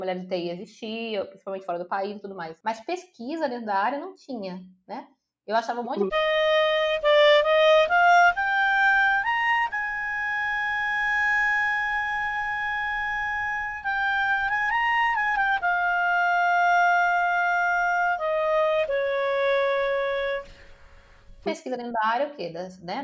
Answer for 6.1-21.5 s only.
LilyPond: \new Staff \with { instrumentName = "clarinet" } { \time 4/4 \tempo 4 = 134 dis''2 d''4 dis''4 | f''4 g''2 ais''4 | gis''1~ | gis''1~ |
gis''4~ gis''16 g''4. gis''8 ais''8.~ | ais''16 gis''8 g''8 f''2~ f''8.~ | f''2. dis''4~ | dis''8 cis''2.~ cis''8 | }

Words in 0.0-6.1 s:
mulheres de TI, existia, principalmente fora do país e tudo mais. Mas pesquisa dentro da área não tinha, né? Eu achava um monte de uhum.